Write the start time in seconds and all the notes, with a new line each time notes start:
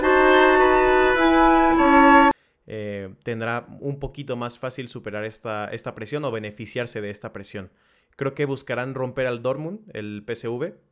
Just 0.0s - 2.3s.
0.00 D#4 F#4 C5 A5
0.58 B4
1.14 E4 G#5
1.77 C#4 C#5 A5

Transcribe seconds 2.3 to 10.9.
eh, tendrá un poquito más fácil superar esta, esta presión o beneficiarse de esta presión. Creo que buscarán romper al Dortmund, el PSV,